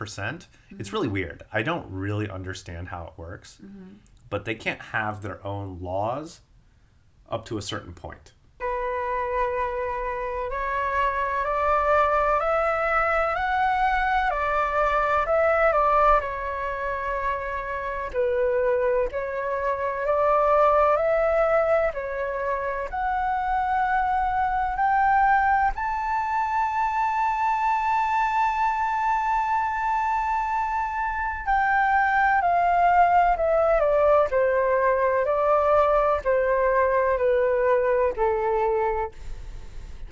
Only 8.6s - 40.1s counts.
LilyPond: \new Staff \with { instrumentName = "flute" } { \time 4/4 \tempo 4 = 63 b'2 cis''4 d''4 | e''4 fis''4 d''4 e''8 d''8 | cis''2 b'4 cis''4 | d''4 e''4 cis''4 fis''4~ |
fis''4 g''4 a''2~ | a''1 | g''4 f''4 e''8 d''8 c''4 | d''4 c''4 b'4 a'4 | }